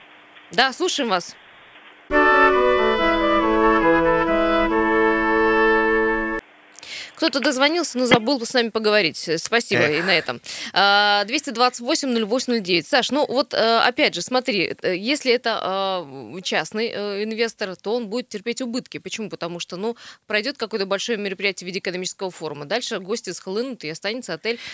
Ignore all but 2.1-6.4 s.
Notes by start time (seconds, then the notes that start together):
2.10 D4 F#4 A4 D5
2.31 C#4
2.51 B3 B4
2.77 A3
2.97 G#3 E4 E5
3.20 D5
3.40 A3 C#5
3.60 A4
3.80 E3 G#4 B4
4.04 A4
4.25 G#3 B4 E5
4.68 A3 A4 C#5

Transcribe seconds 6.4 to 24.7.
Кто-то дозвонился, но забыл с нами поговорить. Э, Спасибо Эх. и на этом. А, 228-08-09. Саш, ну вот э, опять же, смотри, э, если это э, частный инвестор, то он будет терпеть убытки. Почему? Потому что, ну, пройдет какое-то большое мероприятие в виде экономического форума. Дальше гости схлынут, и останется отель